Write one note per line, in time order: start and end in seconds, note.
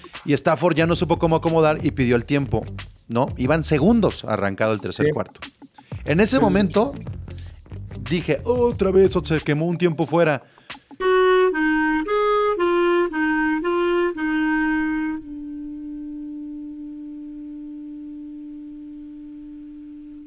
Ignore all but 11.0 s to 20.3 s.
11.00 11.51 F#4
11.51 12.03 D#4
12.05 12.57 G#4
12.57 13.09 F4
13.10 13.61 D#4
13.61 14.13 F4
14.14 15.18 D#4
15.18 20.26 D4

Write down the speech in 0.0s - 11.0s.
y Stafford ya no supo cómo acomodar y pidió el tiempo, ¿no? Iban segundos arrancado el tercer Sí. cuarto. En ese momento dije, otra vez se quemó un tiempo fuera.